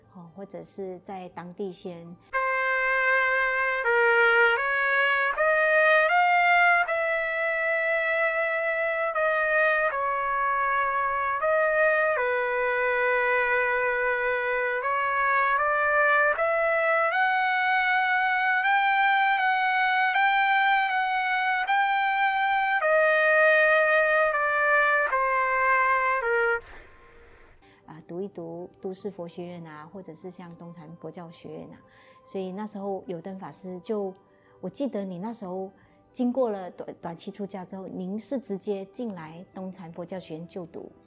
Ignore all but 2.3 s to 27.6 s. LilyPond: \new Staff \with { instrumentName = "trumpet" } { \time 4/4 \tempo 4 = 79 c''2 ais'4 cis''4 | dis''4 f''4 e''2~ | e''4 dis''4 cis''2 | dis''4 b'2.~ |
b'8 cis''4 d''4 e''4 fis''8~ | fis''4. g''4 fis''4 g''8~ | g''8 fis''4 g''4. dis''4~ | dis''4 d''4 c''4. ais'8 | }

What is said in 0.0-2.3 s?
哦或者是在当地先